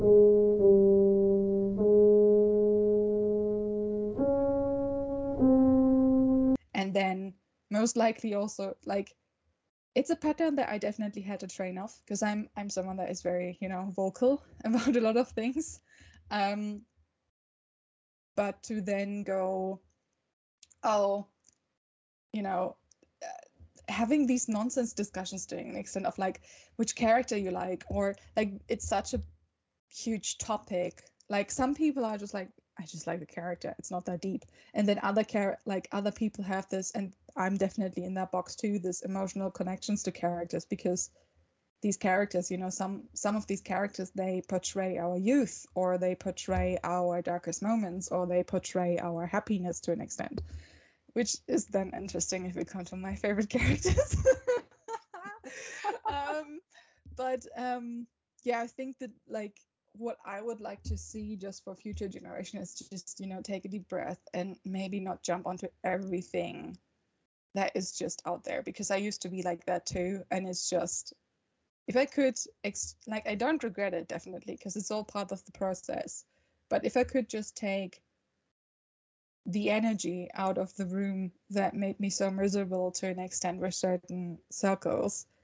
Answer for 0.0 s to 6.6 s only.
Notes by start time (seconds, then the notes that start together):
0.00 G#3
0.58 G3
1.77 G#3
4.18 C#4
5.39 C4